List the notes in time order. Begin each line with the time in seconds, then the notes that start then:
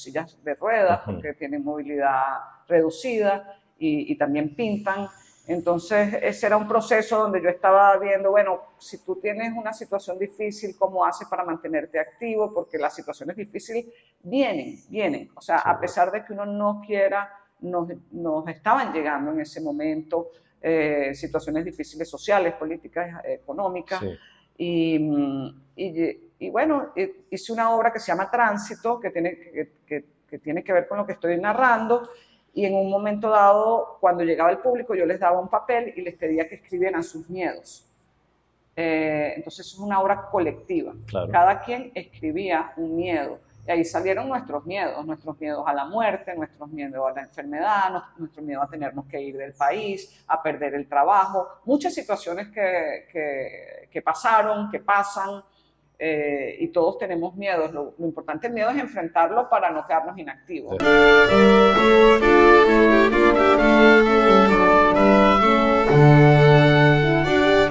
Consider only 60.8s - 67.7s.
60.80 D4 A4 D5 F5
61.28 G3 A#4 E5
61.73 A3 A4 C#5
62.20 D4 F4 A4 D5
62.63 A3 E4 C#5
62.90 G4
63.10 A#3 D4 F4 D5
63.34 G4 E5
63.57 A3 A4 F5
64.04 C#4 E5
64.26 G3
64.48 F#3 D4 D5
64.94 G3 B4 E5
65.40 A3 C#4 A4
65.88 D3 D4 F#5
67.02 E4
67.24 D4 F#4 D5
67.44 G4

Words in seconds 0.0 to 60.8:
sillas de ruedas porque tienen movilidad reducida y, y también pintan. Entonces, ese era un proceso donde yo estaba viendo, bueno, si tú tienes una situación difícil, ¿cómo haces para mantenerte activo? Porque las situaciones difíciles vienen, vienen. O sea, a pesar de que uno no quiera, nos, estaban llegando en ese momento eh, situaciones difíciles sociales, políticas, económicas. Y, y, bueno, hice una obra que se llama Tránsito, que tiene que tiene que ver con lo que estoy narrando y en un momento dado, cuando llegaba el público, yo les daba un papel y les pedía que escribieran sus miedos. Eh, entonces es una obra colectiva. Cada quien escribía un miedo. Y ahí salieron nuestros miedos, nuestros miedos a la muerte, nuestros miedos a la enfermedad, nuestro miedo a tenernos que ir del país, a perder el trabajo, muchas situaciones que, que, que pasaron, que pasan, eh, y todos tenemos miedos. Lo, importante el miedo es enfrentarlo para no quedarnos inactivos.